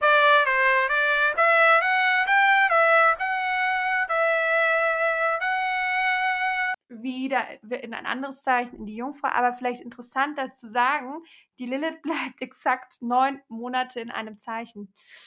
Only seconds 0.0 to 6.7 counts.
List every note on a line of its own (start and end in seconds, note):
0.01 0.45 D5
0.45 0.88 C5
0.88 1.33 D5
1.36 1.81 E5
1.81 2.26 F#5
2.26 2.69 G5
2.69 3.14 E5
3.19 4.08 F#5
4.08 5.40 E5
5.40 6.74 F#5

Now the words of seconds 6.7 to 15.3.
wieder in ein anderes Zeichen, in die Jungfrau. Aber vielleicht interessanter zu sagen, die Lilith bleibt exakt neun Monate in einem Zeichen.